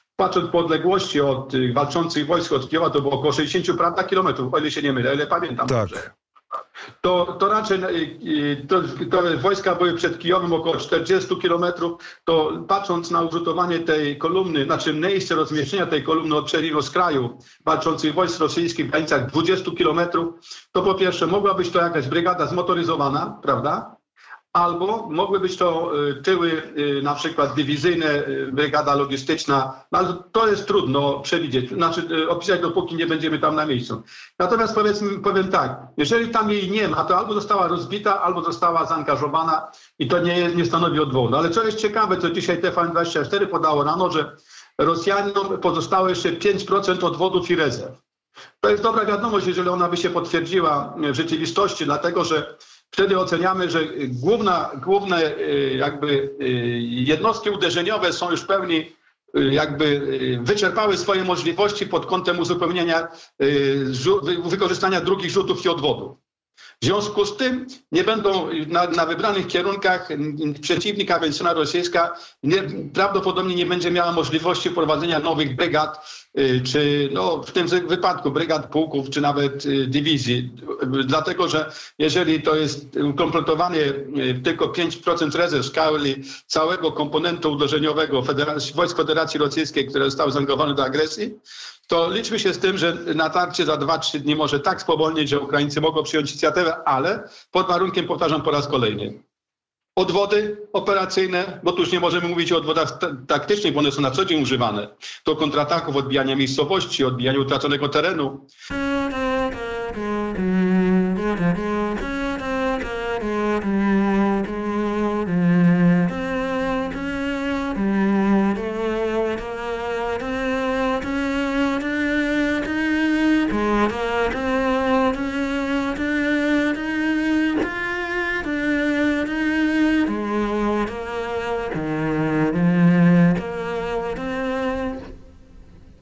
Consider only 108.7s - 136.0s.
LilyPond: \new Staff \with { instrumentName = "cello" } { \time 4/4 \tempo 4 = 73 cis'8 c'8 ais8 gis8 fis4 gis16 f16 gis8 | cis'8 c'8 ais8 gis8 g4 gis4 | f4 c'4 cis'4 g4 | a4 ais4 c'4 cis'4 |
d'4 dis'4 gis8 ais8 c'4 | cis'4 d'4 dis'4 f'4 | d'4 dis'4 gis4 ais4 | dis4 f4 ais4 c'4 | }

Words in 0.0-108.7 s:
patrząc po odległości od y, walczących wojsk od Kijowa, to było około 60 prawda, kilometrów, o ile się nie mylę, o ile pamiętam tak. dobrze. To, to raczej y, y, to, to wojska były przed Kijowem około 40 kilometrów, to patrząc na użytowanie tej kolumny, znaczy miejsce rozmieszczenia tej kolumny od kraju walczących wojsk rosyjskich w granicach 20 kilometrów, to po pierwsze mogła być to jakaś brygada zmotoryzowana, prawda? Albo mogły być to y, tyły y, na przykład dywizyjne, y, brygada logistyczna, no, ale to jest trudno przewidzieć, znaczy opisać dopóki nie będziemy tam na miejscu. Natomiast powiedzmy, powiem tak, jeżeli tam jej nie ma, to albo została rozbita, albo została zaangażowana i to nie, nie stanowi odwołu. No, ale co jest ciekawe, co dzisiaj TVN24 podało rano, że Rosjanom pozostało jeszcze 5% odwodów i rezerw. To jest dobra wiadomość, jeżeli ona by się potwierdziła w rzeczywistości, dlatego że wtedy oceniamy, że główna, główne y, jakby y, jednostki uderzeniowe są już pełni y, jakby wyczerpały swoje możliwości pod kątem uzupełnienia wykorzystania drugich rzutów i odwodów. W związku z tym nie będą na, na wybranych kierunkach przeciwnika, a więc strona rosyjska nie, prawdopodobnie nie będzie miała możliwości prowadzenia nowych brygad, czy no, w tym wypadku brygad pułków, czy nawet y, dywizji. Dlatego, że jeżeli to jest ukompletowanie y, tylko 5% rezerw skali całego komponentu uderzeniowego Federacji, Wojsk Federacji Rosyjskiej, które zostały zaangażowane do agresji, to liczmy się z tym, że natarcie za 2-3 dni może tak spowolnić, że Ukraińcy mogą przyjąć inicjatywę, ale pod warunkiem, powtarzam po raz kolejny, odwody operacyjne, bo tu już nie możemy mówić o odwodach taktycznych, bo one są na co dzień używane, to kontrataków, odbijania miejscowości, odbijania utraconego terenu,